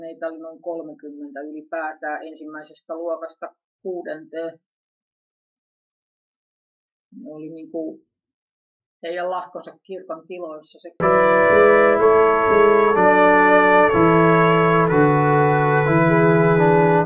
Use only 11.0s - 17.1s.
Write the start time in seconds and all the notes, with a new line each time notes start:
11.00 F#3 E4 B4 D5
11.50 G#3
11.98 A3 A4 C#5
12.49 G#3
12.95 F#3 D4 D5
13.89 E3 E4 C#5
14.88 D3 F#4 B4
15.85 E3 E4
16.07 G#4
16.58 D4